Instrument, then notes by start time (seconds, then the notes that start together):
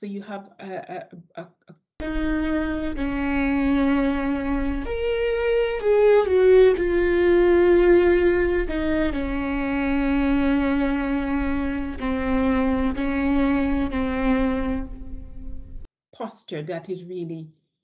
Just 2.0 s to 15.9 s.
viola
2.00 D#4
2.95 C#4
4.85 A#4
5.80 G#4
6.26 F#4
6.77 F4
8.68 D#4
9.12 C#4
11.99 C4
12.95 C#4
13.90 C4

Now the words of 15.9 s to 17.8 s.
posture that is really